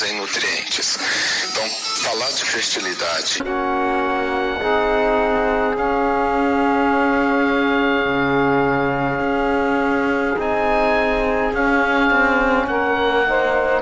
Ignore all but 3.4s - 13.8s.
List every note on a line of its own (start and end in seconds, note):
3.40 4.61 A#3
3.40 4.59 C#4
3.40 4.55 F#4
3.40 5.76 F#5
4.58 5.77 C4
4.58 5.74 D#4
4.58 12.66 G#4
5.74 10.35 C#4
5.74 8.05 C#4
5.74 10.39 F5
8.05 9.20 C#3
9.20 10.35 C#4
10.37 11.52 C4
10.37 11.53 D#4
10.37 11.54 G#5
11.52 12.10 C#4
11.52 13.26 C#4
11.52 12.67 F5
12.10 12.66 C4
12.66 13.82 A#3
12.66 13.27 A#4
12.66 13.82 F#5
13.26 13.82 D#4
13.26 13.82 C5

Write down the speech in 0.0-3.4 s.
em nutrientes. Então, falar de fertilidade